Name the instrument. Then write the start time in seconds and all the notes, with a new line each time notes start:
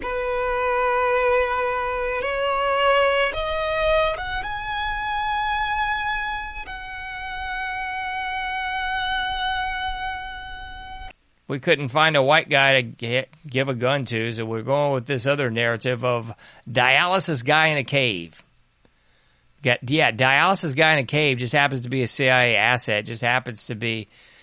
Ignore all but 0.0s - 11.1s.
violin
0.02 B4
2.21 C#5
3.33 D#5
4.17 F#5
4.43 G#5
6.66 F#5